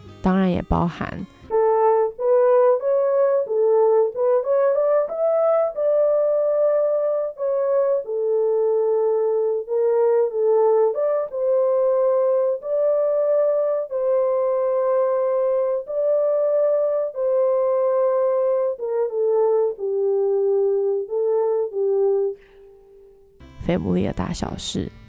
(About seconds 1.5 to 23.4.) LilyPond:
\new Staff \with { instrumentName = "horn" } { \time 4/4 \tempo 4 = 92 a'4 b'4 cis''4 a'4 | b'8 cis''8 d''8 e''4 d''4.~ | d''4 cis''4 a'2~ | a'8 ais'4 a'4 d''8 c''4~ |
c''4 d''2 c''4~ | c''2 d''2 | c''2~ c''8 ais'8 a'4 | g'2 a'4 g'4 | }